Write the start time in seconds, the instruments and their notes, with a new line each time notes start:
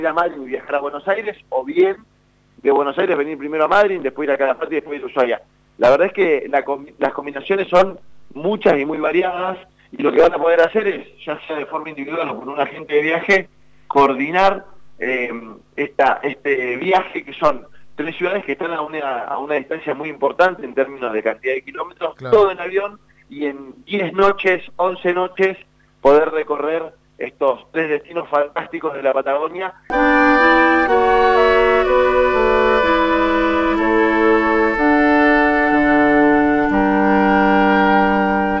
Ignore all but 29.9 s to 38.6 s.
29.90 bassoon B3, clarinet D4, oboe D5, flute G5
30.39 clarinet E4
30.86 bassoon A#3, clarinet F#4, oboe C#5, flute F#5
31.35 flute E5
31.84 bassoon B3, oboe B4, flute D5
32.33 bassoon A3
32.82 bassoon G#3, clarinet E4
33.76 bassoon A3, oboe A4, flute C#5
34.75 bassoon D4, clarinet D4, flute F#5
35.72 bassoon D3
36.70 bassoon G3, oboe A#4, flute G5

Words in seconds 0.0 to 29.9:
ir a Madrid y viajar a Buenos Aires, o bien de Buenos Aires venir primero a Madrid, después ir a Calafate y después ir a Ushuaia. La verdad es que la las combinaciones son muchas y muy variadas, y lo que van a poder hacer es, ya sea de forma individual o con un agente de viaje, coordinar eh, esta, este viaje que son tres ciudades que están a una, a una distancia muy importante en términos de cantidad de kilómetros, Claro. todo en avión, y en 10 noches, 11 noches, poder recorrer estos tres destinos fantásticos de la Patagonia,